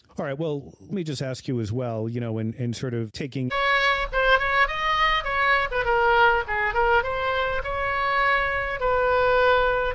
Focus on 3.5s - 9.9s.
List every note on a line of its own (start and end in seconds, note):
3.50 4.07 C#5
4.12 4.39 C5
4.39 4.67 C#5
4.67 5.24 D#5
5.24 5.68 C#5
5.71 5.84 B4
5.84 6.43 A#4
6.47 6.74 G#4
6.74 7.03 A#4
7.03 7.62 C5
7.63 8.80 C#5
8.80 9.94 B4